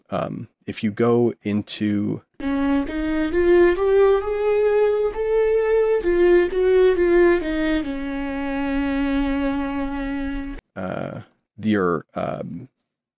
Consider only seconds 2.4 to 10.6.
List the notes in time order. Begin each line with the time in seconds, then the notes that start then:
2.40 C#4
2.88 D#4
3.32 F4
3.76 G4
4.21 G#4
5.14 A4
6.03 F4
6.51 F#4
6.95 F4
7.41 D#4
7.83 C#4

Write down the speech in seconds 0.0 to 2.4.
Um, if you go into